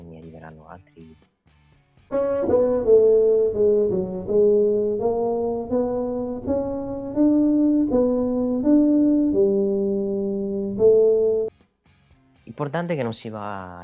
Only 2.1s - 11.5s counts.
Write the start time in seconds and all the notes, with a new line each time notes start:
2.11 C#4
2.48 B3
2.84 A3
3.53 G#3
3.90 F#3
4.28 G#3
4.99 A#3
5.69 B3
6.46 C#4
7.14 D4
7.90 B3
8.63 D4
9.32 G3
10.77 A3